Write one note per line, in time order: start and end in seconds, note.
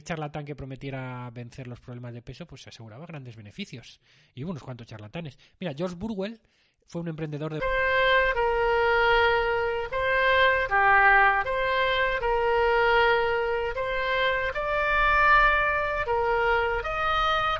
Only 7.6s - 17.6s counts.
7.60 8.34 C5
8.34 9.88 A#4
9.91 10.68 C5
10.69 11.45 G4
11.45 12.21 C5
12.21 13.75 A#4
13.75 14.52 C5
14.54 16.06 D5
16.06 16.83 A#4
16.83 17.59 D#5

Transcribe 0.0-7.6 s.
charlatán que prometiera vencer los problemas de peso, pues se aseguraba grandes beneficios. Y hubo unos cuantos charlatanes. Mira, George Burwell fue un emprendedor de